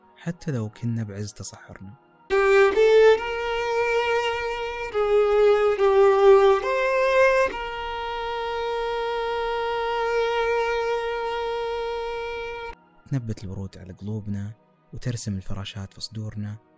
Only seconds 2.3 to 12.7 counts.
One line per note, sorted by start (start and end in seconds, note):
2.30 2.72 G4
2.74 3.17 A4
3.17 4.91 A#4
4.92 5.78 G#4
5.78 6.62 G4
6.62 7.49 C5
7.51 12.73 A#4